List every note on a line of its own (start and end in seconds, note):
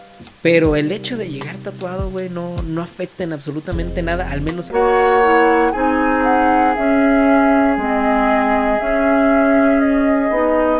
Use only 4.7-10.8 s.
4.70 5.73 A#3
4.70 5.21 F#4
4.70 5.72 C#5
4.70 5.71 F#5
5.22 5.73 E4
5.71 6.76 C4
5.71 6.75 D#4
5.71 10.80 G#4
5.71 6.22 G#5
6.23 6.74 F#5
6.74 7.78 C#4
6.74 7.77 C#4
6.74 7.76 E5
7.77 8.78 G#3
7.77 8.79 C4
7.77 8.78 D#5
8.78 10.31 C#4
8.78 10.30 C#4
8.78 9.80 E5
9.80 10.80 D#5
10.30 10.80 B3
10.30 10.80 D#4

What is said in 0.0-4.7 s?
Pero el hecho de llegar tatuado, güey, no, no afecta en absolutamente nada, al menos